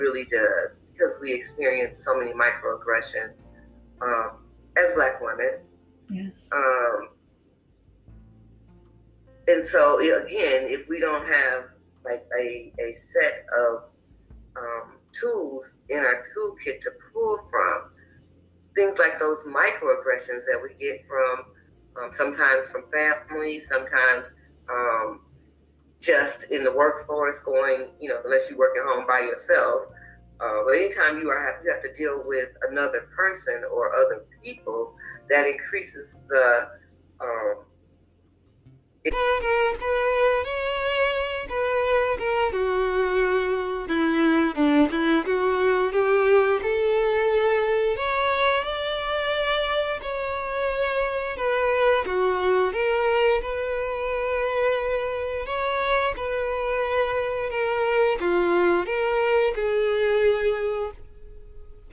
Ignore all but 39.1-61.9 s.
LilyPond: \new Staff \with { instrumentName = "violin" } { \time 4/4 \tempo 4 = 88 b'8 ais'8 b'4 cis''4. b'8~ | b'8 ais'8 fis'2 e'4 | d'8 e'8 fis'4 g'4 a'4~ | a'4 cis''4 d''2 |
cis''2 b'4 fis'4 | ais'4 b'2. | cis''4 b'2 ais'4 | f'4 ais'4 gis'2 | }